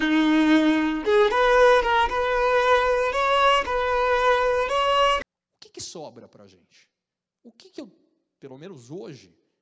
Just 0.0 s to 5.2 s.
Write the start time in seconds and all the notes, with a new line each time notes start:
0.00 D#4
1.04 G#4
1.30 B4
1.82 A#4
2.09 B4
3.12 C#5
3.65 B4
4.68 C#5